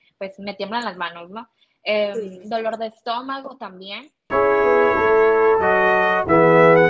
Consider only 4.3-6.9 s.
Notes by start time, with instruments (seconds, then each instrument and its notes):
4.30 tuba C#4, trombone E4, horn G#4, trumpet C#5
4.63 tuba B3
4.95 tuba A3, horn A4
5.58 tuba F#3, trombone F#4, trumpet D#5
6.26 tuba E3, trombone B3, horn G#4, trumpet E5
6.76 trumpet F#5